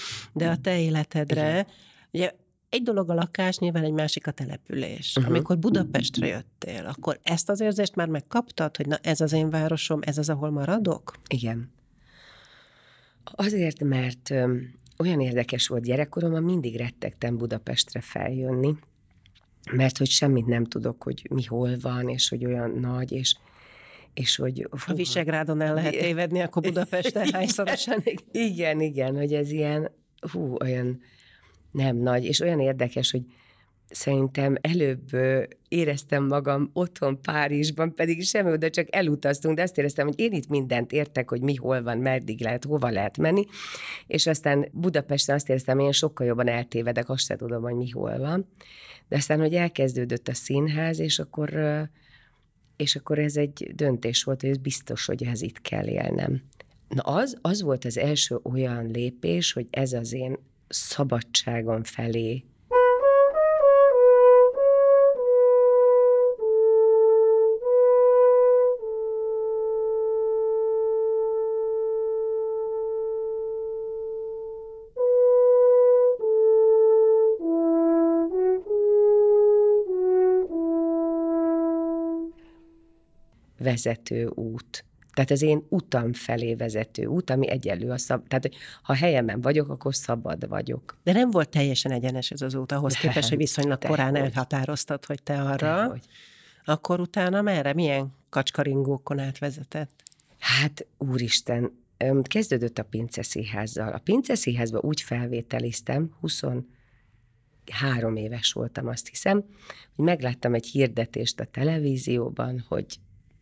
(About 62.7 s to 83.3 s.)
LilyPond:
\new Staff \with { instrumentName = "horn" } { \time 4/4 \tempo 4 = 98 b'8 cis''8 dis''8 cis''8 b'4 cis''4 | b'2 a'2 | b'2 a'2~ | a'1~ |
a'1 | b'2 a'2 | e'4. fis'8 gis'2 | fis'4 e'2. | }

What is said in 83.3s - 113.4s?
vezető út. Tehát az én utam felé vezető út, ami egyenlő a szab... Tehát, ha helyemen vagyok, akkor szabad vagyok. De nem volt teljesen egyenes ez az út, ahhoz de, képest, hogy viszonylag korán hogy. elhatároztad, hogy te arra. hogy. Akkor utána merre? Milyen kacskaringókon átvezetett? Hát, úristen, kezdődött a pinceszínházzal. A pinceszínházba úgy felvételiztem, 23 éves voltam, azt hiszem, hogy megláttam egy hirdetést a televízióban, hogy